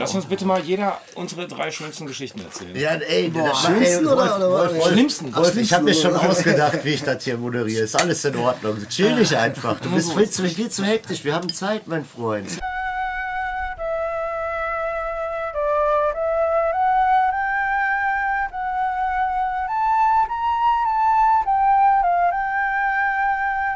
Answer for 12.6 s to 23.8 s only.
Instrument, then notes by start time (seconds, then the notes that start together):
flute
12.60 F#5
13.77 E5
15.53 D5
16.13 E5
16.72 F#5
17.31 G5
18.50 F#5
19.67 A5
20.28 A#5
20.85 A5
21.45 G5
22.03 F5
22.31 G5